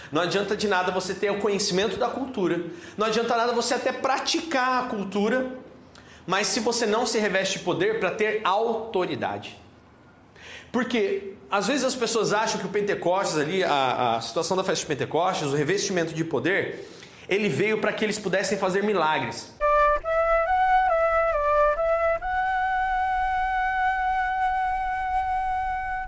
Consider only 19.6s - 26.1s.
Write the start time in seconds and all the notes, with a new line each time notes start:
19.60 D5
20.03 E5
20.46 F#5
20.89 E5
21.32 D5
21.76 E5
22.20 F#5